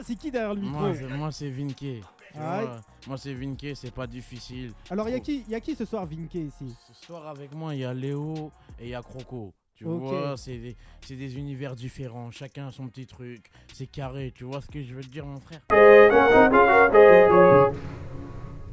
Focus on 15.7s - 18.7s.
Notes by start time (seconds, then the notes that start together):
15.70 G#3 G#4 C5 D#5
16.09 A#3 C#4 A#4 F#5
16.30 C4 D#4
16.50 C#4 F4 G#4 F5
16.68 F#4 A#4
16.91 G#3 G#4 C5 D#5
17.09 F#3
17.29 F3 C#5
17.51 C#3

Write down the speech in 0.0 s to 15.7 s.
c'est qui derrière le micro. Moi, moi, c'est Vinke. Vois, Moi, c'est Vinke, c'est pas difficile. Alors, il y, a qui- il y a qui ce soir, Vinke, ici? Ce soir, avec moi, il y a Léo et il y a Croco. Tu vois, c'est des, univers différents. Chacun a son petit truc. C'est carré. Tu vois ce que je veux te dire, mon frère?